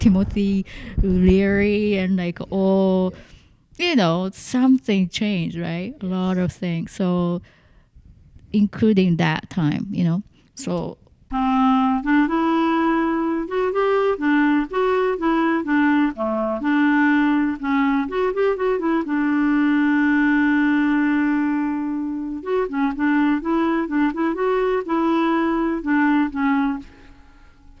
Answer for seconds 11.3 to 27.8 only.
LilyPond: \new Staff \with { instrumentName = "clarinet" } { \time 4/4 \tempo 4 = 124 c'4. d'8 e'2~ | e'8 fis'8 g'4 d'4 fis'4 | e'4 d'4 a4 d'4~ | d'4 cis'4 fis'8 g'8 fis'8 e'8 |
d'1~ | d'2. fis'8 cis'8 | d'4 e'4 d'8 e'8 fis'4 | e'2 d'4 cis'4 | }